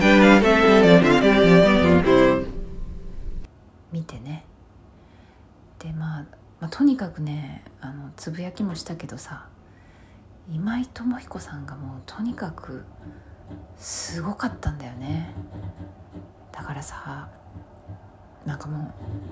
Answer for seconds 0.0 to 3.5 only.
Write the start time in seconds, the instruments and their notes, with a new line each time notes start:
0.00 cello G3, viola D4, violin B4 G5
0.21 violin F5
0.40 cello A3, viola C4, violin A4 E5
0.66 cello G3
0.82 cello F3, violin D5
1.01 cello D3, violin F4 E5
1.10 violin F5
1.21 cello G3, violin G4 D5
1.43 cello F3
1.63 cello G3, viola B3
1.80 cello F2, violin F4
2.03 cello C3, viola G3, violin E4 C5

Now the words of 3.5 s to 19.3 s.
見てね。で、まあ、まあとにかくねあのつぶやきもしたけどさ今井智彦さんがもうとにかくすごかったんだよね。だからさなんかもう